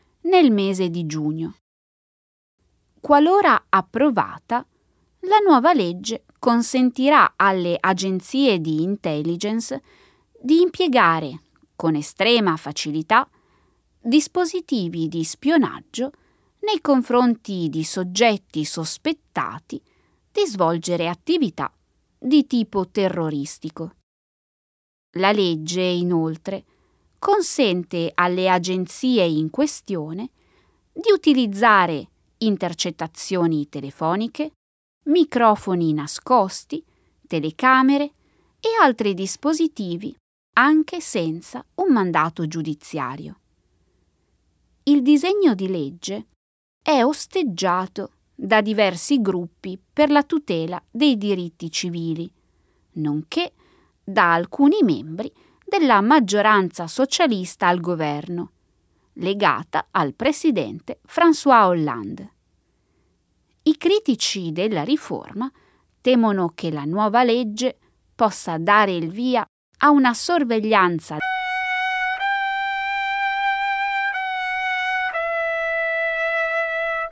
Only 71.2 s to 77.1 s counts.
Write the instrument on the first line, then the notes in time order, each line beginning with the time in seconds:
trumpet
71.20 F#5
72.19 G5
74.13 F#5
75.13 E5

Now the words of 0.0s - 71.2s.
nel mese di giugno. Qualora approvata, la nuova legge consentirà alle agenzie di intelligence di impiegare con estrema facilità dispositivi di spionaggio nei confronti di soggetti sospettati di svolgere attività di tipo terroristico. La legge, inoltre, consente alle agenzie in questione di utilizzare intercettazioni telefoniche, microfoni nascosti, telecamere e altri dispositivi anche senza un mandato giudiziario. Il disegno di legge è osteggiato da diversi gruppi per la tutela dei diritti civili, nonché da alcuni membri della maggioranza socialista al governo, legata al presidente François Hollande. I critici della riforma temono che la nuova legge possa dare il via a una sorveglianza